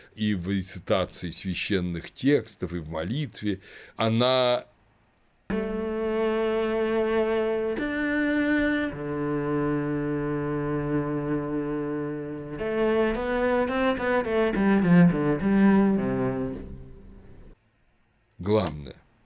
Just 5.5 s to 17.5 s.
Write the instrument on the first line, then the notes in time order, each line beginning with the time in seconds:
cello
5.50 A3
7.78 D4
8.92 D3
12.59 A3
13.15 B3
13.68 C4
13.97 B3
14.25 A3
14.55 G3
14.82 F3
15.11 D3
15.41 G3
15.97 C3